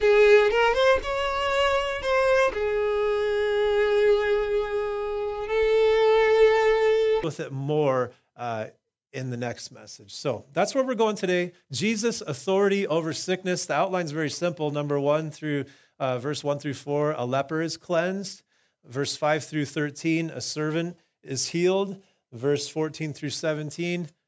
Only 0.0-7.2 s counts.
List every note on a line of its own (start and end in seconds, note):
0.00 0.50 G#4
0.50 0.74 A#4
0.74 0.99 C5
1.02 2.02 C#5
2.02 2.52 C5
2.53 5.47 G#4
5.47 7.22 A4